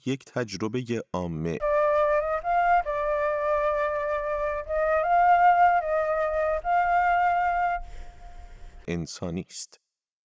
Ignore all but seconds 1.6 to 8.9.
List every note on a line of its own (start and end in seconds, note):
1.60 2.20 D5
2.20 2.40 D#5
2.43 2.83 F5
2.84 4.64 D5
4.65 5.03 D#5
5.03 5.80 F5
5.80 6.60 D#5
6.63 7.83 F5